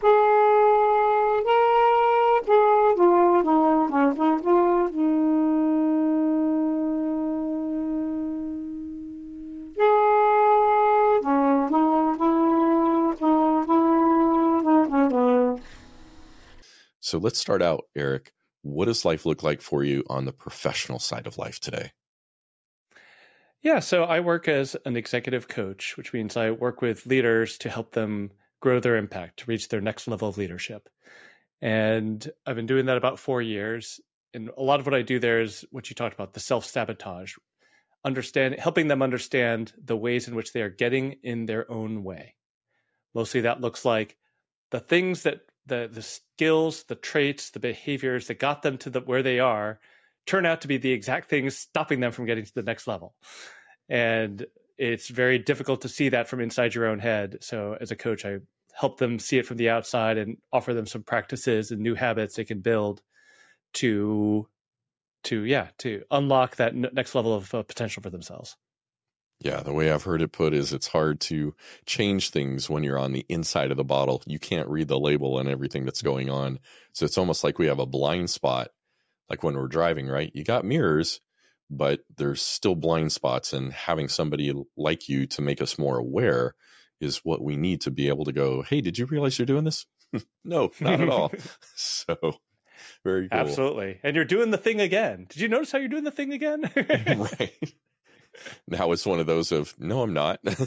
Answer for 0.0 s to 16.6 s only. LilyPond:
\new Staff \with { instrumentName = "saxophone" } { \time 4/4 \tempo 4 = 123 gis'2. ais'4~ | ais'4 gis'4 f'4 dis'4 | cis'8 dis'8 f'4 dis'2~ | dis'1~ |
dis'1 | gis'2. cis'4 | dis'4 e'2 dis'4 | e'2 dis'8 cis'8 b4 | }